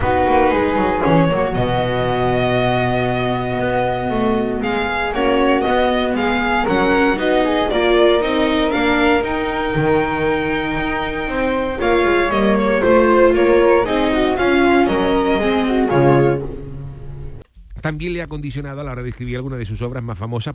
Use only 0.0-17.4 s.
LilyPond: <<
  \new Staff \with { instrumentName = "violin" } { \time 4/4 \tempo 4 = 117 b'2 cis''4 dis''4~ | dis''1~ | dis''4 f''4 cis''4 dis''4 | f''4 fis''4 dis''4 d''4 |
dis''4 f''4 g''2~ | g''2. f''4 | dis''8 cis''8 c''4 cis''4 dis''4 | f''4 dis''2 cis''4 | }
  \new Staff \with { instrumentName = "flute" } { \time 4/4 fis'4 gis'4. fis'4.~ | fis'1~ | fis'4 gis'4 fis'2 | gis'4 ais'4 fis'8 gis'8 ais'4~ |
ais'1~ | ais'2 c''4 cis''4~ | cis''4 c''4 ais'4 gis'8 fis'8 | f'4 ais'4 gis'8 fis'8 f'4 | }
  \new Staff \with { instrumentName = "viola" } { \time 4/4 dis'2 cis'8 ais8 b4~ | b1~ | b2 cis'4 b4~ | b4 cis'4 dis'4 f'4 |
dis'4 d'4 dis'2~ | dis'2. f'4 | ais4 f'2 dis'4 | cis'2 c'4 gis4 | }
  \new Staff \with { instrumentName = "double bass" } { \time 4/4 b8 ais8 gis8 fis8 e8 fis8 b,4~ | b,2. b4 | a4 gis4 ais4 b4 | gis4 fis4 b4 ais4 |
c'4 ais4 dis'4 dis4~ | dis4 dis'4 c'4 ais8 gis8 | g4 a4 ais4 c'4 | cis'4 fis4 gis4 cis4 | }
>>